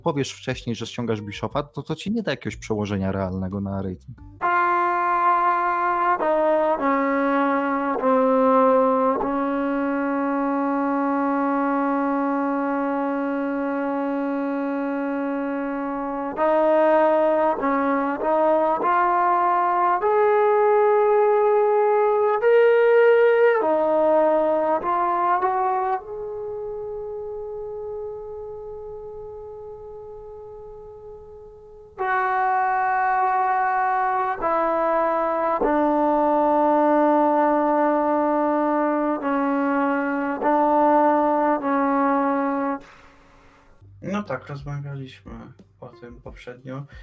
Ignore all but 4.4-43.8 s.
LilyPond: \new Staff \with { instrumentName = "trombone" } { \time 4/4 \tempo 4 = 50 f'4. dis'8 cis'4 c'4 | cis'1~ | cis'2 dis'4 cis'8 dis'8 | f'4 gis'2 ais'4 |
dis'4 f'8 fis'8 gis'2~ | gis'2. fis'4~ | fis'4 e'4 d'2~ | d'4 cis'4 d'4 cis'4 | }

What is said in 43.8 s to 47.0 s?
No tak, rozmawialiśmy o tym poprzednio